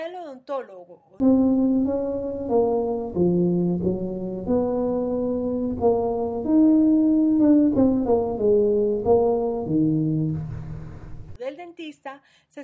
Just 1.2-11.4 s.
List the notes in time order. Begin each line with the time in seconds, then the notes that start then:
1.20 C4
1.84 C#4
2.48 A#3
3.15 F3
3.83 F#3
4.46 B3
5.80 A#3
6.44 D#4
7.39 D4
7.75 C4
8.05 A#3
8.38 G#3
9.04 A#3
9.66 D#3